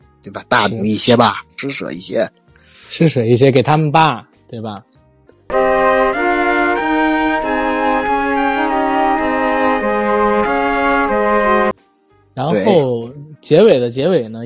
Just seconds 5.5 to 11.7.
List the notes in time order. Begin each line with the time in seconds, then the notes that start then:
5.50 C4 G4 C5 D#5
6.12 D4 F4 A#4 F5
6.75 D#4 G5
7.42 C4 G#4 G#5
8.04 C#4
8.36 G5
8.53 D#4
8.69 G4 D#5
9.16 C4 G#4
9.80 G#3 G#4 C5
10.44 C#4 C#5 F5
11.08 G#3 C5 D#5
11.42 F#4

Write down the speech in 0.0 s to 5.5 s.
对吧？大度一些吧，施舍一些，施舍一些给他们吧，对吧？